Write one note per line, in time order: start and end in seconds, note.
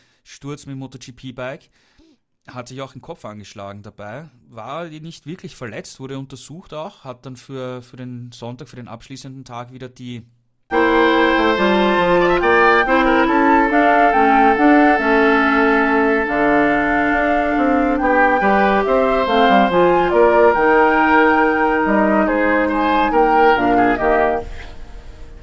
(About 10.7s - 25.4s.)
10.70 11.35 A#3
10.70 11.56 E4
10.70 12.20 C5
10.70 11.55 G5
11.37 11.57 A3
11.56 11.98 G3
11.56 12.84 F4
11.56 12.39 A5
11.98 12.41 F3
12.20 12.28 D5
12.28 12.39 E5
12.39 12.84 A#3
12.39 12.84 D5
12.39 13.25 G5
12.85 13.27 C4
12.85 13.69 E4
12.85 13.05 C5
13.05 13.26 A#4
13.27 13.70 C#4
13.27 17.98 A4
13.27 13.70 A5
13.69 14.12 D4
13.69 14.12 F5
14.12 14.56 A3
14.12 14.56 C#4
14.12 14.55 G5
14.56 14.97 D4
14.56 14.98 D4
14.56 14.98 F#5
14.97 16.27 A3
14.97 16.25 C#4
14.97 16.26 E5
16.25 17.12 D3
16.25 18.39 D4
16.25 17.97 F5
17.12 17.55 D4
17.57 18.00 C4
17.97 18.40 B3
17.97 18.40 G4
17.97 18.83 G5
18.40 18.83 G3
18.40 19.26 G4
18.40 18.83 B4
18.83 19.26 C4
18.83 20.12 C5
18.83 19.26 E5
19.26 19.47 A3
19.26 19.71 C4
19.26 19.69 F5
19.48 19.69 G3
19.69 20.12 F3
19.69 20.55 F4
19.69 20.10 G#5
20.10 20.55 A#3
20.10 22.26 A#4
20.10 20.53 D5
20.53 21.83 D#3
20.53 23.55 D#4
20.53 21.82 G5
21.85 22.27 G3
21.85 22.27 D#5
22.26 23.11 G#3
22.26 22.68 G#4
22.26 22.70 C5
22.68 23.11 C5
22.68 23.14 G#5
23.11 23.54 A#3
23.11 23.76 A#4
23.11 23.57 G5
23.55 23.99 A#2
23.55 23.98 D4
23.55 23.96 F5
23.77 23.98 G#4
23.96 24.43 D#3
23.96 24.41 A#3
23.96 24.41 G4
23.96 24.38 D#5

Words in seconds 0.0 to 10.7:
Sturz mit MotoGP-Bike. Hat sich auch den Kopf angeschlagen dabei. War nicht wirklich verletzt, wurde untersucht auch, hat dann für, für den Sonntag, für den abschließenden Tag wieder die